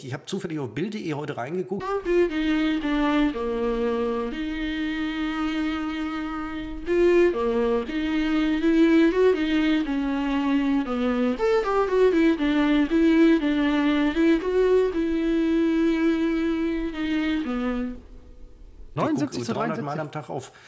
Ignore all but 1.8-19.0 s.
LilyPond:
\new Staff \with { instrumentName = "viola" } { \time 4/4 \tempo 4 = 119 g'8 f'8 dis'4 d'4 ais4~ | ais4 dis'2.~ | dis'2 f'4 ais4 | dis'4. e'4 fis'8 dis'4 |
cis'2 b4 a'8 g'8 | fis'8 e'8 d'4 e'4 d'4~ | d'8 e'8 fis'4 e'2~ | e'2 dis'4 b4 | }